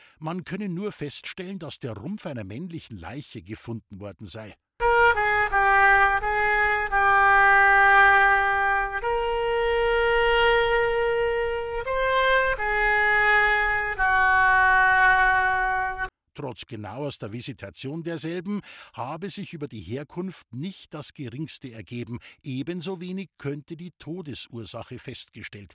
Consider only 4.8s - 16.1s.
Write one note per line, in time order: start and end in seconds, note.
4.80 5.14 A#4
5.14 5.50 G#4
5.50 6.21 G4
6.21 6.90 G#4
6.90 9.02 G4
9.02 11.84 A#4
11.85 12.56 C5
12.57 13.96 G#4
13.96 16.08 F#4